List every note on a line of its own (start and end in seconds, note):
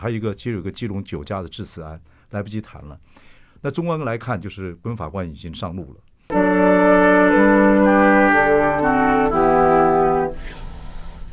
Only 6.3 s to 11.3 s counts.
6.30 7.33 F#3
6.30 8.80 D4
6.30 7.80 A4
6.30 7.29 D5
7.29 8.32 G3
7.29 8.29 B4
7.84 8.82 G4
8.32 9.31 D3
8.32 9.32 A4
8.80 9.30 C4
8.80 9.29 F#4
9.29 10.31 E3
9.29 10.31 B3
9.29 10.29 E4
9.29 10.32 G4